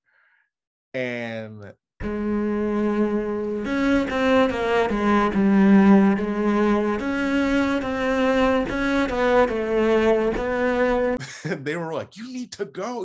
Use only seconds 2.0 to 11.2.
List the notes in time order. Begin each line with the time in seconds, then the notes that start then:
2.02 G#3
3.65 C#4
4.10 C4
4.50 A#3
4.89 G#3
5.34 G3
6.17 G#3
6.99 C#4
7.81 C4
8.69 C#4
9.09 B3
9.48 A3
10.36 B3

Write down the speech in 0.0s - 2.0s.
And